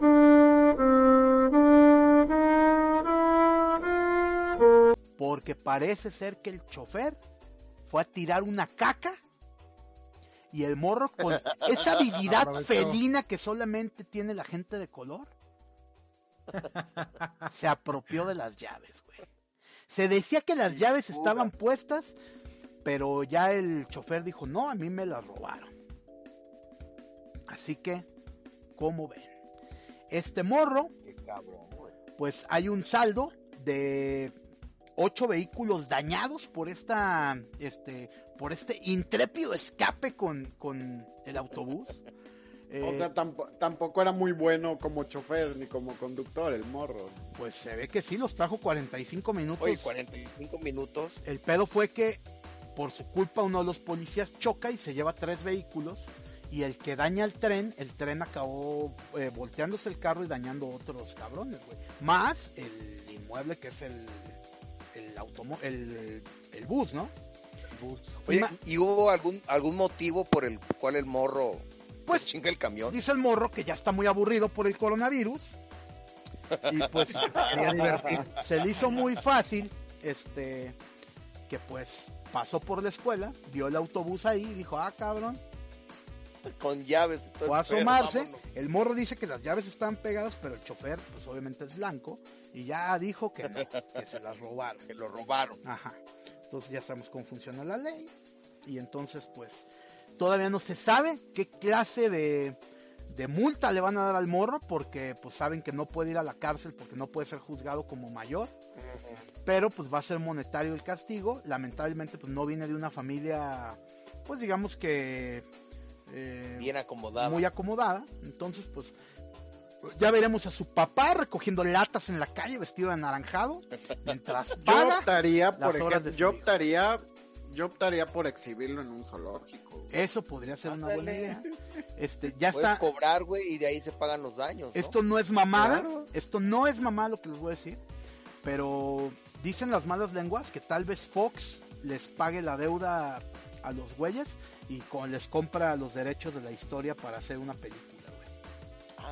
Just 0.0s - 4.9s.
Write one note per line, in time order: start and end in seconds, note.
0.00 0.76 D4
0.76 1.50 C4
1.50 2.26 D4
2.28 3.03 D#4
3.03 3.79 E4
3.81 4.57 F4
4.58 4.94 A#3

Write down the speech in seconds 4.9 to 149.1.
Porque parece ser que el chofer fue a tirar una caca y el morro con esa habilidad Aprovechó. felina que solamente tiene la gente de color se apropió de las llaves, güey. Se decía que las llaves estaban puestas, pero ya el chofer dijo, no, a mí me las robaron. Así que, ¿cómo ven? Este morro Qué cabrón, pues hay un saldo de ocho vehículos dañados por esta este por este intrépido escape con, con el autobús Eh, O sea, tampo- tampoco era muy bueno como chofer ni como conductor el morro. pues se ve que sí los trajo 45 minutos Oye, 45 minutos. el pedo fue que por su culpa uno de los policías choca y se lleva tres vehículos y el que daña el tren, el tren acabó eh, volteándose el carro y dañando otros cabrones, güey. Más el inmueble que es el el automo el, el bus, ¿no? Oye, Ma- ¿y hubo algún algún motivo por el cual el morro Pues, pues chinga el camión? Dice el morro que ya está muy aburrido por el coronavirus. Y pues Quería divertir. se le hizo muy fácil, este, que pues pasó por la escuela, vio el autobús ahí y dijo, ah, cabrón, Con llaves todo fue a asomarse. vámonos. El morro dice que las llaves están pegadas, pero el chofer, pues obviamente es blanco, y ya dijo que no, que se las robaron. Que lo robaron. Ajá. Entonces ya sabemos cómo funciona la ley. Y entonces, pues, todavía no se sabe qué clase de, de multa le van a dar al morro, porque pues saben que no puede ir a la cárcel porque no puede ser juzgado como mayor. Pero pues va a ser monetario el castigo. Lamentablemente, pues no viene de una familia, pues digamos que... eh, Bien acomodado. muy acomodada. Entonces, pues ya veremos a su papá recogiendo latas en la calle vestido de anaranjado mientras Yo optaría por ejemplo, yo optaría, yo optaría por exhibirlo en un zoológico. güey. Eso podría ser una buena idea. Este, ya Puedes está. cobrar, güey, y de ahí se pagan los daños. ¿no? Esto no es mamada. Claro. Esto no es mamada lo que les voy a decir. Pero dicen las malas lenguas que tal vez Fox les pague la deuda a los güeyes y con, les compra los derechos de la historia para hacer una película, güey.